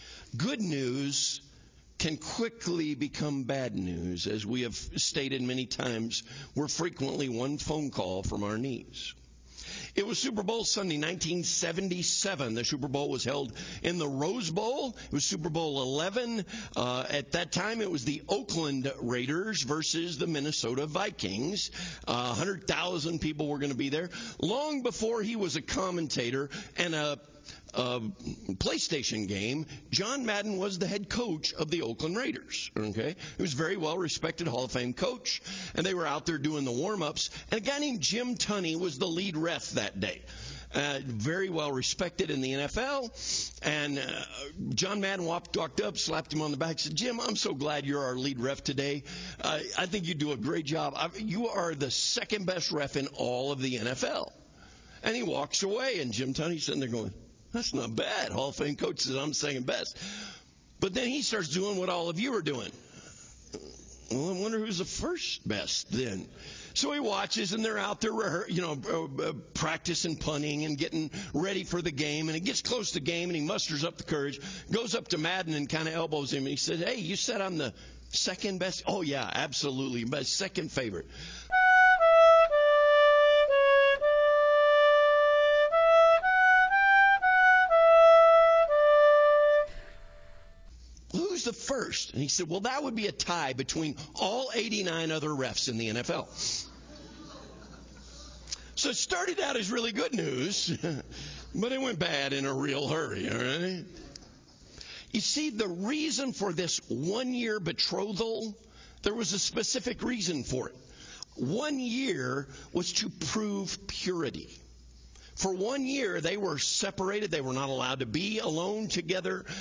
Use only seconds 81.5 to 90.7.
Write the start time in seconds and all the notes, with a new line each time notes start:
81.50 F#5
81.98 E5
82.49 D5
83.47 C#5
84.00 D5
85.70 E5
86.21 F#5
86.69 G5
87.21 F#5
87.68 E5
88.67 D5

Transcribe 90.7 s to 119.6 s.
Who's the first? And he said, Well, that would be a tie between all 89 other refs in the NFL. So it started out as really good news, but it went bad in a real hurry, all right? You see, the reason for this one year betrothal, there was a specific reason for it. One year was to prove purity. For one year, they were separated. They were not allowed to be alone together